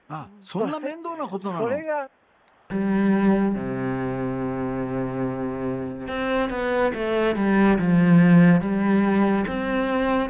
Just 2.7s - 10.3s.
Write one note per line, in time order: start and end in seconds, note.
2.70 3.55 G3
3.55 6.07 C3
6.07 6.50 C4
6.50 6.92 B3
6.94 7.35 A3
7.35 7.77 G3
7.78 8.60 F3
8.60 9.45 G3
9.47 10.29 C4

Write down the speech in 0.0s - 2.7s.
あ、そんな面倒なことなの？それが、